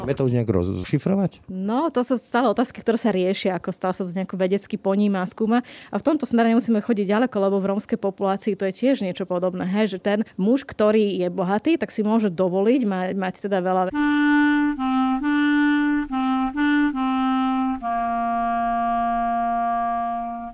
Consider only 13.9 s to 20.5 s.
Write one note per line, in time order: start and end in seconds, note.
13.92 14.76 D4
14.76 15.20 C4
15.20 16.07 D4
16.08 16.52 C4
16.53 16.92 D4
16.92 17.79 C4
17.80 20.52 A#3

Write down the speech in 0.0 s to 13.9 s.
Vieme to už nejak rozšifrovať? No, to sú stále otázky, ktoré sa riešia, ako stále sa to nejako vedecky poníma a skúma. A v tomto smere nemusíme chodiť ďaleko, lebo v rómskej populácii to je tiež niečo podobné. Hej, že ten muž, ktorý je bohatý, tak si môže dovoliť mať, mať teda veľa